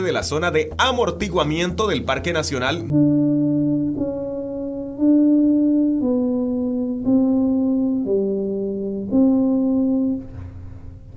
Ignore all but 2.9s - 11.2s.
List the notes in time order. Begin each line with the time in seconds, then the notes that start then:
2.90 D4
3.97 C#4
4.98 D4
6.00 B3
7.05 C4
8.04 G3
9.11 C4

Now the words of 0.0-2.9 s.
de la zona de amortiguamiento del Parque Nacional